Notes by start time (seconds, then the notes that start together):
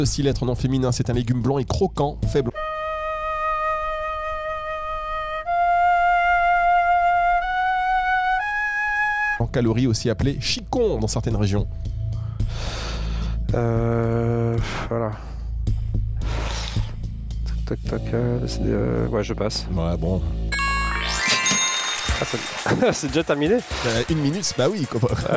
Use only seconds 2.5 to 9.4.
2.54 D#5
5.45 F5
7.40 F#5
8.39 G#5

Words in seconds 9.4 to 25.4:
en calories, aussi appelé chicon dans certaines régions. Euh, voilà. Tac tac tac. euh, c'est, euh, ouais, je passe. Ouais, bon. Ah, c'est- déjà terminé. Euh, une minute, bah oui, quoi. Ah